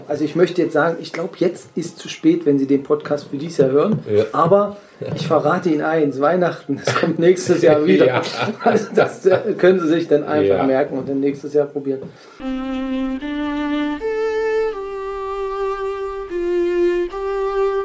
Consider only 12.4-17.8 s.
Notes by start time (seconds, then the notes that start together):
12.40 C4
13.21 D4
14.00 A4
14.72 G4
16.30 F4
17.11 G4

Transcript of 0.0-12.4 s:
Also ich möchte jetzt sagen, ich glaube, jetzt ist zu spät, wenn Sie den Podcast für dieses Jahr hören. Ja. Aber ich verrate Ihnen eins, Weihnachten, das kommt nächstes Jahr wieder. Ja. Also das äh, können Sie sich dann einfach ja. merken und dann nächstes Jahr probieren.